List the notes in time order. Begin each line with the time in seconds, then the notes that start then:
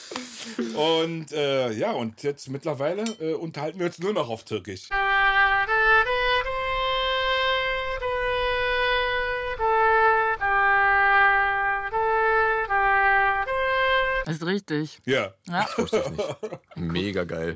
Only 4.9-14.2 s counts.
4.90 G4
5.67 A4
6.05 B4
6.44 C5
8.01 B4
9.59 A4
10.39 G4
11.91 A4
12.68 G4
13.46 C5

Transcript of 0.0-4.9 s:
Und äh, ja, und jetzt mittlerweile äh, unterhalten wir uns nur noch auf Türkisch.